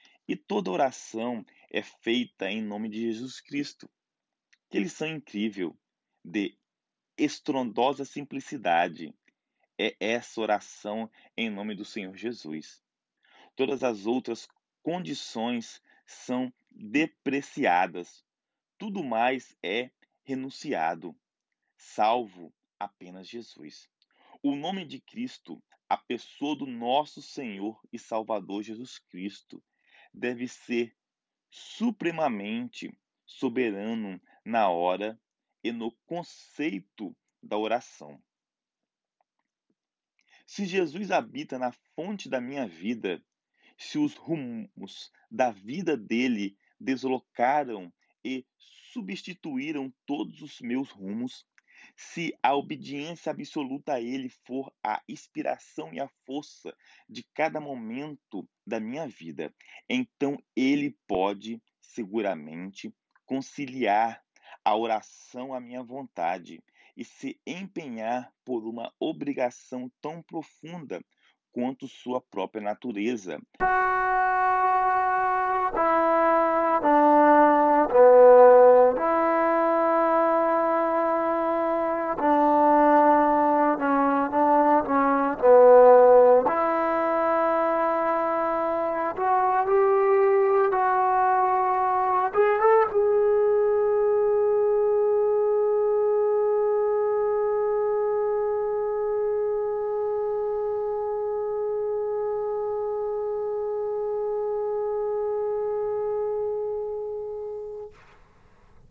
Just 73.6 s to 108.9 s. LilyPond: \new Staff \with { instrumentName = "trombone" } { \time 4/4 \tempo 4 = 56 fis'2 e'4 d'4 | b4 e'2. | d'4. cis'8 d'8 cis'8 b4 | e'2~ e'8 fis'8 g'4 |
fis'4. gis'16 a'16 gis'2~ | gis'1~ | gis'1~ | gis'1 | }